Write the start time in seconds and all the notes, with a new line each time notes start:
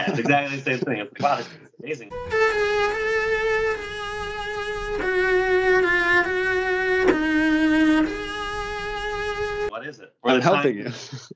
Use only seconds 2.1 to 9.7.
2.11 B4
2.31 A4
2.51 G#4
2.92 A4
3.75 G#4
5.02 F#4
5.83 F4
6.24 F#4
7.11 D#4
8.06 G#4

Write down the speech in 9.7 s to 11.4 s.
What is it? Or I'm helping time, you.